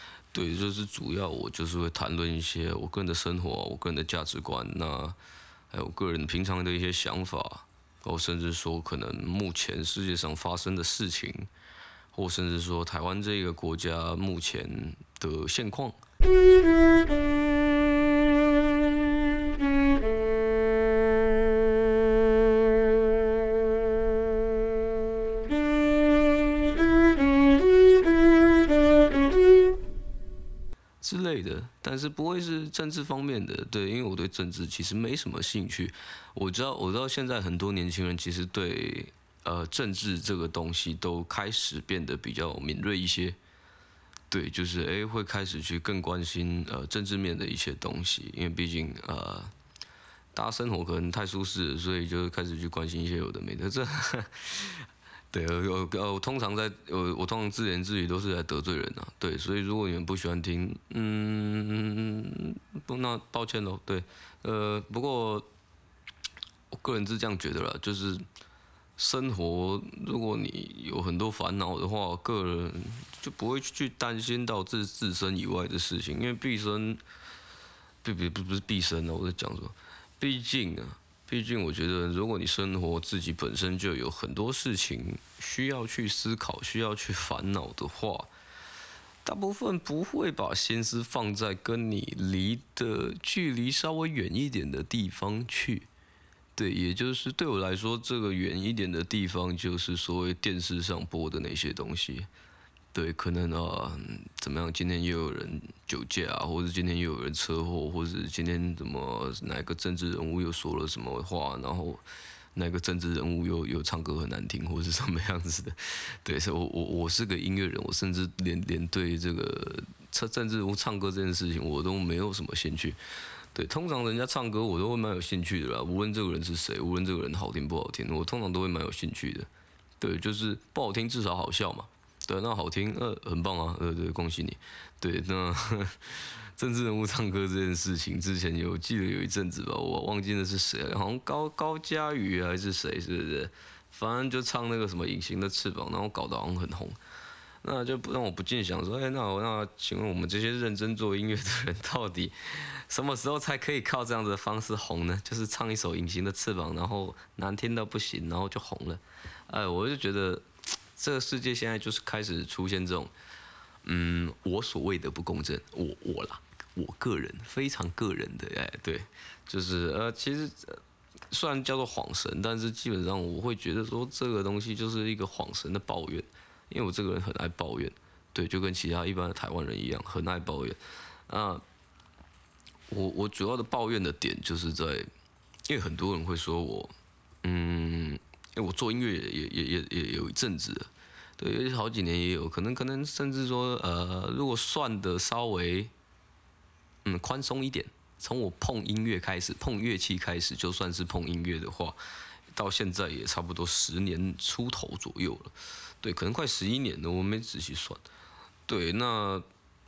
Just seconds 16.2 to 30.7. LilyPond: \new Staff \with { instrumentName = "viola" } { \time 4/4 \tempo 4 = 142 fis'4 e'4 d'2~ | d'1 | cis'4 a2.~ | a1~ |
a1~ | a2 d'2~ | d'4 e'4 cis'4 fis'4 | e'4. d'4 cis'8 fis'4 | }